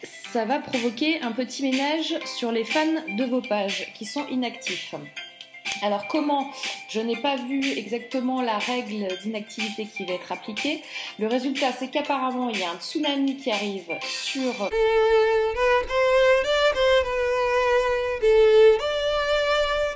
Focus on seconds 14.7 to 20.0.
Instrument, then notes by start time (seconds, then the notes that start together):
violin
14.71 A4
15.54 B4
15.88 C5
16.43 D5
16.74 C5
17.03 B4
18.21 A4
18.79 D5